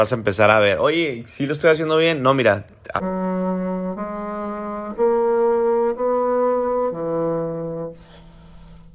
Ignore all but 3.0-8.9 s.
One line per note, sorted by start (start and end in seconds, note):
3.00 3.95 F#3
3.95 4.94 G#3
4.97 5.95 A#3
5.95 6.92 B3
6.92 7.90 E3